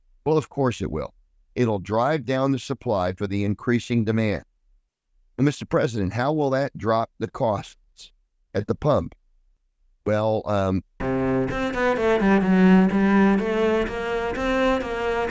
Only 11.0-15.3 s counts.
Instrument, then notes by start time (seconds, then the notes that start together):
cello
11.00 C3
11.50 C4
11.74 B3
11.96 A3
12.20 G3
12.41 F#3
12.91 G3
13.38 A3
13.87 A#3
14.35 C4
14.81 A#3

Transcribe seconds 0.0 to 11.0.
Well, of course it will. It'll drive down the supply for the increasing demand. And Mr. President, how will that drop the cost at the pump? Well, um,